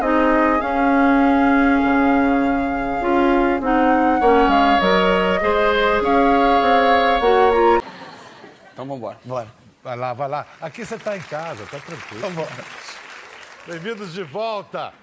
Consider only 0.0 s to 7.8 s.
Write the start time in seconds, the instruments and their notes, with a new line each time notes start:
0.00 bassoon C4, clarinet D#4, oboe G#4, flute D#5
0.59 clarinet C#4, bassoon C#4, flute F5
1.83 bassoon C#3
3.00 bassoon C#4, clarinet F4
3.60 bassoon C4, clarinet D#4, flute F#5
4.20 bassoon A#3, clarinet C#4, oboe C#5
4.47 bassoon G#3, flute F5
4.79 bassoon F#3, clarinet A#4, flute D#5
5.41 bassoon G#3, clarinet G#4, oboe C5
6.01 bassoon C#4, oboe C#5, flute F5
6.61 bassoon C4
7.20 bassoon A#3, clarinet F#4, flute F#5
7.51 clarinet F4, flute A#5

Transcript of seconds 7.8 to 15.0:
Então vamos embora. Bora. Vai lá, vai lá. Aqui você está em casa, tá tranquilo. Vambora. Bem-vindos de volta.